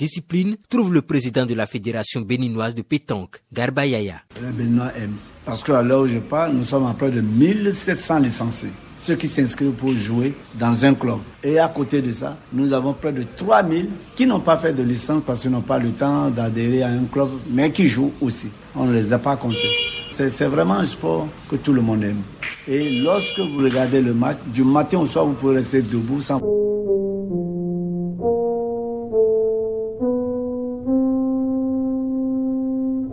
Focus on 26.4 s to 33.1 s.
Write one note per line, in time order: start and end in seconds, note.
26.40 26.85 G#3
26.85 27.29 G3
27.29 28.18 F3
28.21 29.10 A#3
29.10 29.99 A3
29.99 30.85 B3
30.85 33.09 C4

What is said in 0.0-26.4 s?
discipline, trouve le président de la Fédération béninoise de pétanque, Garba Yaya. Les Béninois aiment Parce qu'à l'heure où je parle, nous sommes à près de 1700 licenciés ceux qui s'inscrivent pour jouer dans un club. Et à côté de ça, nous avons près de 3000 qui n'ont pas fait de licence parce qu'ils n'ont pas le temps d'adhérer à un club, mais qui jouent aussi. On ne les a pas comptés. C'est vraiment un sport que tout le monde aime. Et lorsque vous regardez le match, du matin au soir, vous pouvez rester debout sans